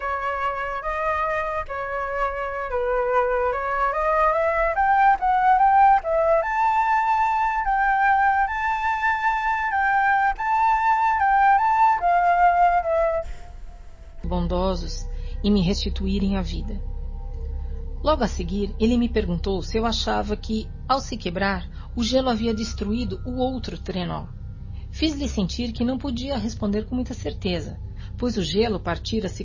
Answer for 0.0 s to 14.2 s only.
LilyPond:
\new Staff \with { instrumentName = "flute" } { \time 4/4 \tempo 4 = 145 cis''2 dis''2 | cis''2~ cis''8 b'4.~ | b'8 cis''4 dis''4 e''4 g''8~ | g''8 fis''4 g''4 e''4 a''8~ |
a''2~ a''8 g''4.~ | g''8 a''2. g''8~ | g''4 a''2 g''4 | a''4 f''2 e''4 | }